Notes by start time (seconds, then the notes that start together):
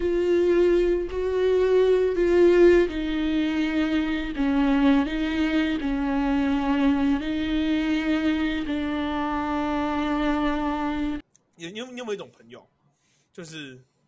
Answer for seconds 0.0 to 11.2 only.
0.00 F4
1.10 F#4
2.15 F4
2.88 D#4
4.35 C#4
5.05 D#4
5.81 C#4
7.20 D#4
8.66 D4